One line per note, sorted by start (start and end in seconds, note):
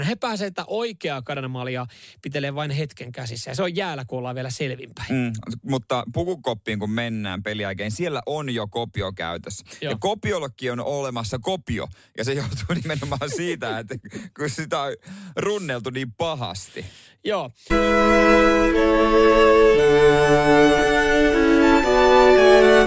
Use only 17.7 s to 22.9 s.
17.70 18.70 G#3
17.70 19.73 E4
17.70 18.72 B4
17.70 18.71 E5
18.70 19.74 A3
18.70 21.83 A4
18.70 19.78 C#5
19.74 20.77 D3
19.74 21.30 D4
19.74 21.59 F#5
20.82 21.33 D4
21.32 21.83 C#4
21.32 21.84 E4
21.61 22.37 A5
21.83 22.34 B3
21.83 22.86 F#4
21.83 22.86 D5
22.36 22.86 A3
22.36 22.61 G#5
22.61 22.86 F#5